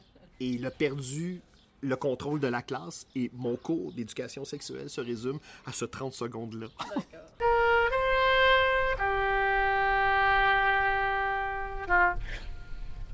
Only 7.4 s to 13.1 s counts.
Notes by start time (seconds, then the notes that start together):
7.40 A#4
7.90 C5
8.98 G4
11.87 F4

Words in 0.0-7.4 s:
Et il a perdu le contrôle de la classe. Et mon cours d'éducation sexuelle se résume à ce 30 secondes-là.